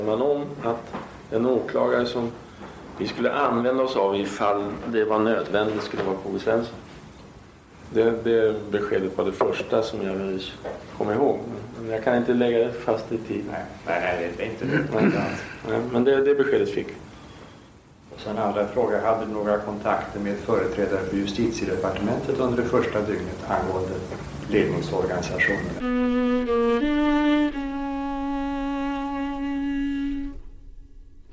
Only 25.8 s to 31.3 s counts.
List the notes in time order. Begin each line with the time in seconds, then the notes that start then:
25.80 B3
26.47 A#3
26.81 D4
27.53 C#4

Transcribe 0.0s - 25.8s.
man om att en åklagare som vi skulle använda oss av ifall det var nödvändigt skulle vara K.G. Svensson. Det, det beskedet var det första som jag kommer ihåg. Men jag kan inte lägga det fast i tid. Nej, nej, det är inte det. Nej, nej, men det, det beskedet fick. Och sen andra fråga, hade du några kontakter med företrädare för justitiedepartementet under det första dygnet angående ledningsorganisationen